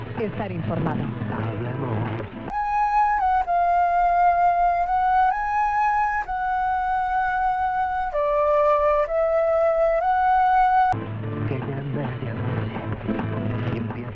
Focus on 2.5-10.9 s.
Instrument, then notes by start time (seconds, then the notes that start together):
flute
2.50 G#5
3.19 F#5
3.45 F5
4.86 F#5
5.30 G#5
6.25 F#5
8.12 D5
9.07 E5
10.00 F#5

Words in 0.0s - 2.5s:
Estar informado. Hablemos,